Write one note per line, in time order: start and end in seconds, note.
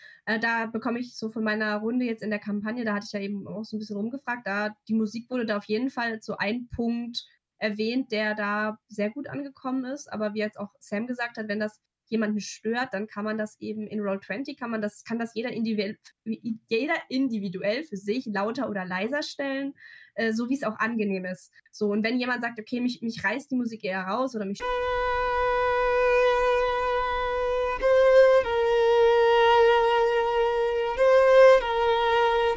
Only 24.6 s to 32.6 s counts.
24.60 27.79 B4
27.81 28.43 C5
28.43 30.97 A#4
30.97 31.60 C5
31.60 32.56 A#4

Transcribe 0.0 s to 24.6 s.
Äh, da bekomme ich so von meiner Runde jetzt in der Kampagne, da hatte ich ja eben auch so ein bisschen rumgefragt, da die Musik wurde da auf jeden Fall so ein Punkt erwähnt, der da sehr gut angekommen ist. Aber wie jetzt auch Sam gesagt hat, wenn das jemanden stört, dann kann man das eben in Roll20 kann man das, kann das jeder individuell, jeder individuell für sich lauter oder leiser stellen, äh, so wie es auch angenehm ist. So, und wenn jemand sagt, okay, mich, mich reißt die Musik eher raus oder mich